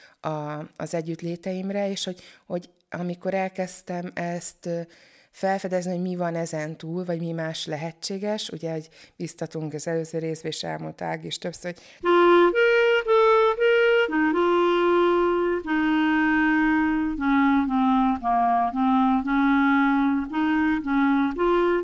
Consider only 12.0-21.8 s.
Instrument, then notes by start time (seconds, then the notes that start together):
clarinet
12.03 F4
12.52 A#4
13.05 A4
13.57 A#4
14.08 D#4
14.32 F4
15.64 D#4
17.17 C#4
17.66 C4
18.20 A#3
18.72 C4
19.23 C#4
20.29 D#4
20.81 C#4
21.35 F4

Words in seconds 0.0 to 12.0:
a, az együttléteimre, és hogy, hogy amikor elkezdtem ezt felfedezni, hogy mi van ezen túl, vagy mi más lehetséges. Ugye, hogy biztatunk az előző részben, és elmondta Ági is többször, hogy